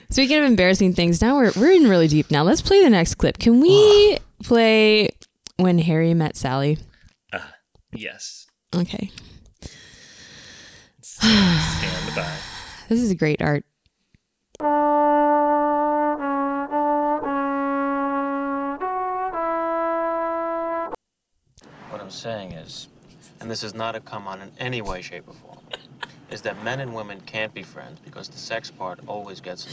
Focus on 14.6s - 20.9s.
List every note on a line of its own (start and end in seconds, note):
14.60 16.18 D4
16.18 16.69 C#4
16.69 17.21 D4
17.24 18.80 C#4
18.80 19.32 F#4
19.32 20.90 E4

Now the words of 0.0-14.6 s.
Speaking of embarrassing things, now we're we're in really deep now. Let's play the next clip. Can we play when Harry met Sally? Uh, yes. Okay. Stand by. This is a great art.